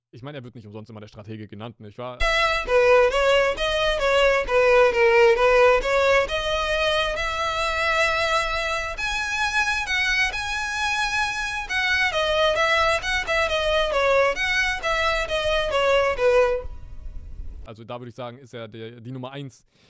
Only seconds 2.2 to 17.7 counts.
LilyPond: \new Staff \with { instrumentName = "violin" } { \time 4/4 \tempo 4 = 133 e''4 b'4 cis''4 dis''4 | cis''4 b'4 ais'4 b'4 | cis''4 dis''2 e''4~ | e''2. gis''4~ |
gis''4 fis''4 gis''2~ | gis''4 fis''4 dis''4 e''4 | fis''8 e''8 dis''4 cis''4 fis''4 | e''4 dis''4 cis''4 b'4 | }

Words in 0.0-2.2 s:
Ich meine, er wird nicht umsonst immer der Stratege genannt, nicht wahr?